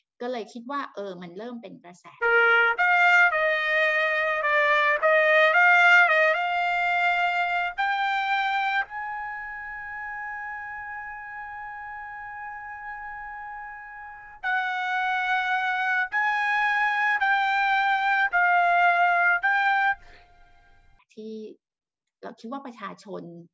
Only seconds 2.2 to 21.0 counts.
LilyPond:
\new Staff \with { instrumentName = "trumpet" } { \time 4/4 \tempo 4 = 108 ais'4 f''4 dis''2 | d''4 dis''4 f''4 dis''8 f''8~ | f''2 g''2 | gis''1~ |
gis''1~ | gis''2 fis''2~ | fis''4 gis''2 g''4~ | g''4 f''2 g''4 | }